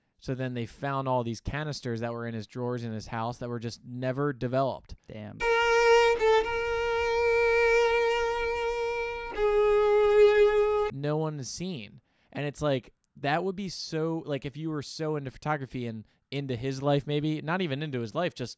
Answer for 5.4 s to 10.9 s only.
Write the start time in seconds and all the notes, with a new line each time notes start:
5.40 A#4
6.19 A4
6.44 A#4
9.35 G#4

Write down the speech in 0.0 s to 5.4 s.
so then they found all these canisters that were in his drawers in his house that were just never developed Damn.